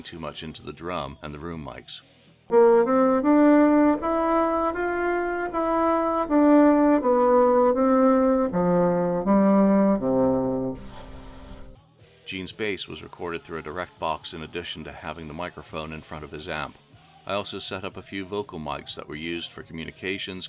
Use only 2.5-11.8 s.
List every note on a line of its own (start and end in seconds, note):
2.50 2.84 A#3
2.84 3.22 C4
3.22 3.97 D4
4.01 4.74 E4
4.74 5.49 F4
5.52 6.27 E4
6.28 7.01 D4
7.01 7.74 B3
7.74 8.49 C4
8.52 9.24 F3
9.24 9.98 G3
9.98 10.73 C3